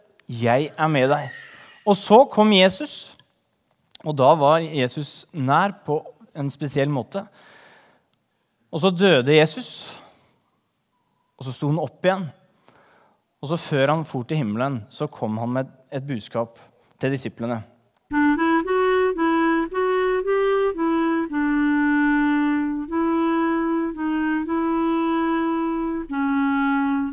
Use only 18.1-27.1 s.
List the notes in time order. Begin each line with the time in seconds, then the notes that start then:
18.11 D4
18.36 E4
18.64 F#4
19.14 E4
19.71 F#4
20.23 G4
20.74 E4
21.29 D4
22.88 E4
23.93 D#4
24.45 E4
26.09 C#4